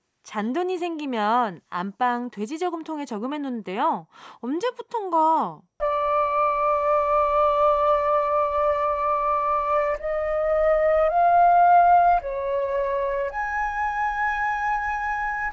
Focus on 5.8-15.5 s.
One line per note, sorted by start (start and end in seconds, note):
5.80 9.97 D5
9.99 11.09 D#5
11.09 12.20 F5
12.21 13.29 C#5
13.29 15.52 G#5